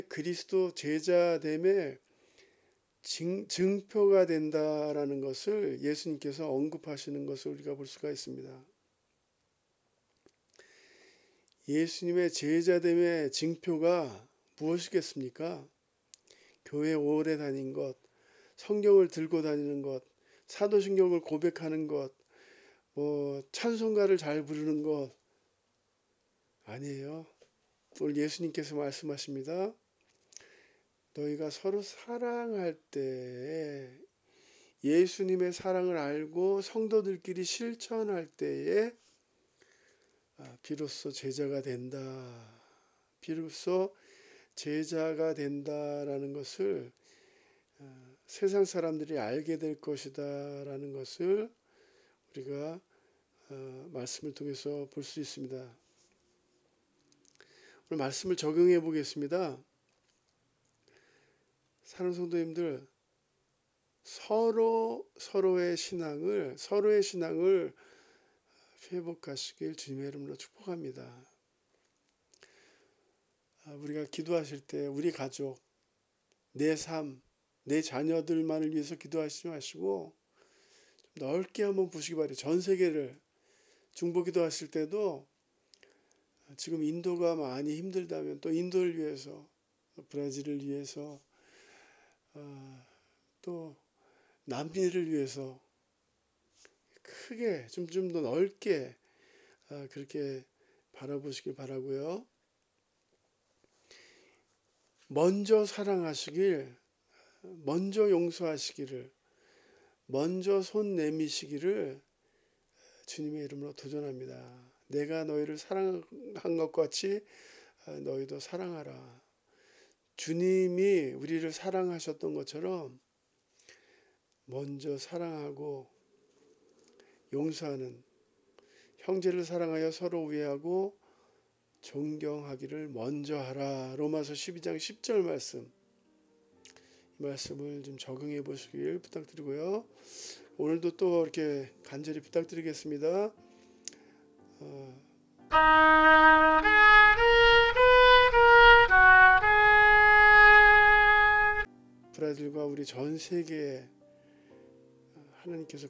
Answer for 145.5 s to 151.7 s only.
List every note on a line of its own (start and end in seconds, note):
145.52 146.62 D#4
146.62 147.16 G#4
147.16 147.73 A#4
147.75 148.31 B4
148.32 148.88 A#4
148.88 149.41 F#4
149.41 151.65 G#4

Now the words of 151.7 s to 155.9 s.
브라질과 우리 전 세계에 하나님께서